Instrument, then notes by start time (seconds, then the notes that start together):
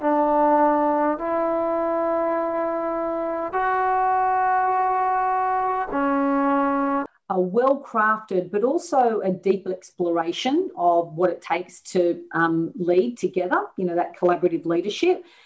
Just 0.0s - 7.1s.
trombone
0.00 D4
1.18 E4
3.52 F#4
5.91 C#4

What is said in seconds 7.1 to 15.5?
a well crafted, but also a deep exploration of what it takes to um, lead together, you know, that collaborative leadership.